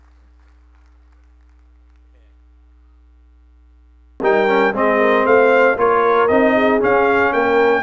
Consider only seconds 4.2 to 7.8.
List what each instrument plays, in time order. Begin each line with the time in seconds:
4.20 tuba G3, trombone D#4, horn A#4, trumpet G5
4.47 trombone C#4
4.72 tuba G#3, trombone C4, horn G#4, trumpet D#5
5.00 horn A#4
5.25 tuba A3, horn C5, trumpet F5
5.77 tuba A#3, trombone F4, horn A#4, trumpet C#5
6.27 tuba C4, trombone D#4, trumpet D#5
6.54 horn G#4
6.79 trombone C#4, tuba C#4, trumpet F5
7.32 tuba A#3, horn A#4, trumpet G5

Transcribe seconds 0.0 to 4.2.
É.